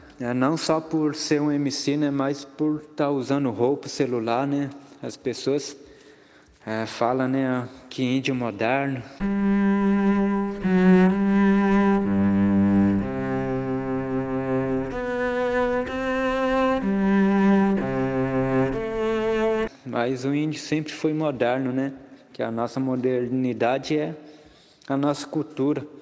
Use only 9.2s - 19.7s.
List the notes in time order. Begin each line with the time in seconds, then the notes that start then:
9.20 G3
10.63 F#3
11.10 G3
12.04 G2
13.01 C3
14.91 B3
15.87 C4
16.81 G3
17.80 C3
18.72 A3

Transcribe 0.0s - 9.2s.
É, não só por ser um MC, né? Mas por estar tá usando roupa, celular, né? As pessoas é, falam né, que índio é moderno,